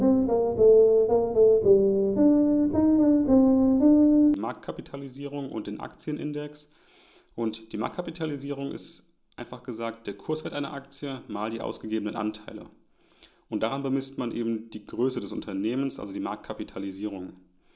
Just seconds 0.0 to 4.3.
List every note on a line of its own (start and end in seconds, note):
0.00 0.27 C4
0.28 0.55 A#3
0.57 1.09 A3
1.09 1.34 A#3
1.34 1.61 A3
1.63 2.15 G3
2.15 2.69 D4
2.73 2.98 D#4
2.98 3.25 D4
3.27 3.80 C4
3.80 4.34 D4